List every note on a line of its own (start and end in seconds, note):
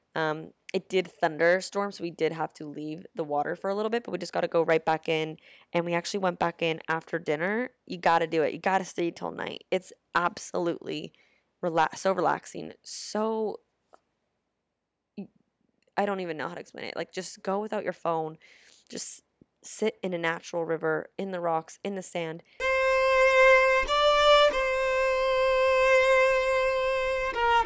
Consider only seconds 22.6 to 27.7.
22.60 23.85 C5
23.87 24.50 D5
24.52 27.33 C5
27.34 27.65 A#4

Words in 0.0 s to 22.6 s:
Um, it did thunderstorm, so we did have to leave the water for a little bit, but we just got to go right back in. And we actually went back in after dinner. You got to do it. You got to stay till night. It's absolutely relax, so relaxing, so. I don't even know how to explain it. Like, just go without your phone. Just sit in a natural river, in the rocks, in the sand,